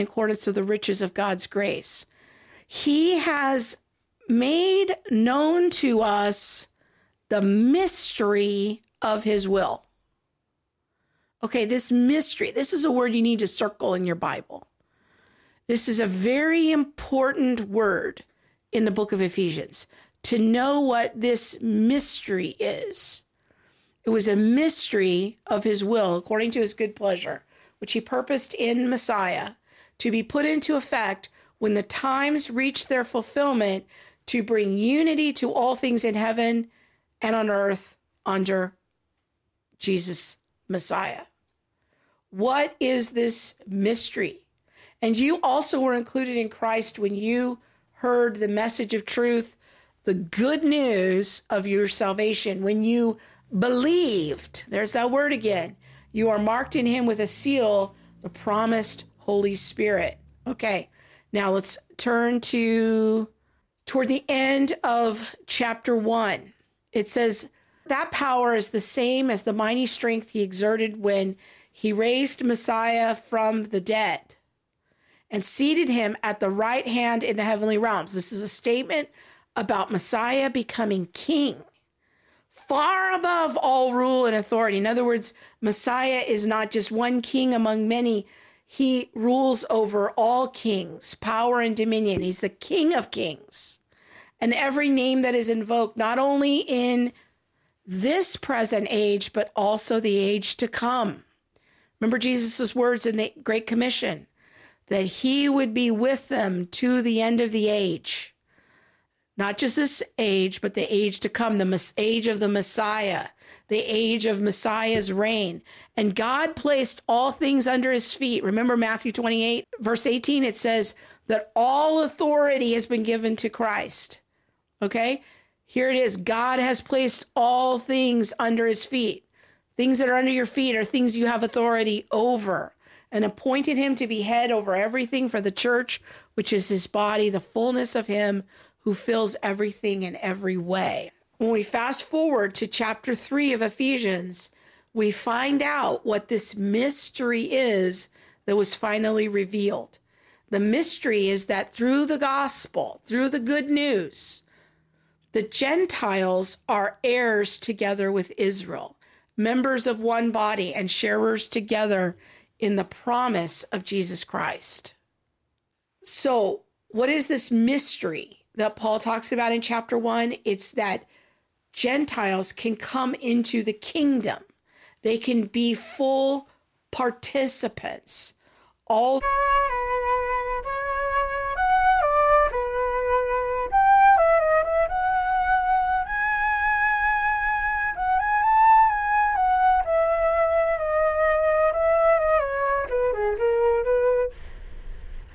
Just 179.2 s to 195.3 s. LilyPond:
\new Staff \with { instrumentName = "flute" } { \time 4/4 \tempo 4 = 127 cis''4 b'2 cis''4~ | cis''4 fis''4 d''4 b'4~ | b'4. g''4 e''8 dis''8 e''8 | fis''2~ fis''8 gis''4.~ |
gis''2~ gis''8 fis''8 gis''8 a''8~ | a''8 gis''4 fis''4 e''4.~ | e''8 dis''2 e''4 dis''8 | cis''4 b'8 gis'8 ais'4 b'4 | }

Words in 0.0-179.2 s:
accordance with the riches of God's grace. He has made known to us the mystery of his will. Okay, this mystery, this is a word you need to circle in your Bible. This is a very important word in the book of Ephesians to know what this mystery is. It was a mystery of his will according to his good pleasure, which he purposed in Messiah to be put into effect when the times reach their fulfillment to bring unity to all things in heaven and on earth under Jesus Messiah. What is this mystery? And you also were included in Christ when you heard the message of truth, the good news of your salvation, when you believed. There's that word again. You are marked in him with a seal, the promised Holy Spirit. Okay. Now let's turn to toward the end of chapter 1. It says that power is the same as the mighty strength he exerted when he raised Messiah from the dead and seated him at the right hand in the heavenly realms. This is a statement about Messiah becoming king, far above all rule and authority. In other words, Messiah is not just one king among many, he rules over all kings, power and dominion. He's the king of kings. And every name that is invoked, not only in this present age, but also the age to come. Remember Jesus' words in the Great Commission that he would be with them to the end of the age. Not just this age, but the age to come, the age of the Messiah, the age of Messiah's reign. And God placed all things under his feet. Remember Matthew 28, verse 18, it says that all authority has been given to Christ. Okay? Here it is God has placed all things under his feet. Things that are under your feet are things you have authority over and appointed him to be head over everything for the church, which is his body, the fullness of him who fills everything in every way. when we fast forward to chapter 3 of Ephesians, we find out what this mystery is that was finally revealed. The mystery is that through the gospel, through the good news, the Gentiles are heirs together with Israel, members of one body, and sharers together in the promise of Jesus Christ. So, what is this mystery that Paul talks about in chapter one? It's that Gentiles can come into the kingdom, they can be full participants, all